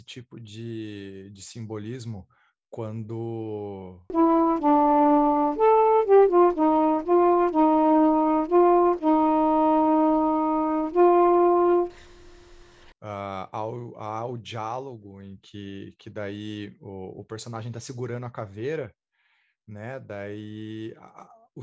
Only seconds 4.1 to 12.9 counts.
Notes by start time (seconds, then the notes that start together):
4.10 E4
4.58 D4
5.56 A4
6.04 G4
6.28 F4
6.53 D#4
7.03 F4
7.50 D#4
8.47 F4
8.98 D#4
10.91 F4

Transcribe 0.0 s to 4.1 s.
tipo de, de simbolismo quando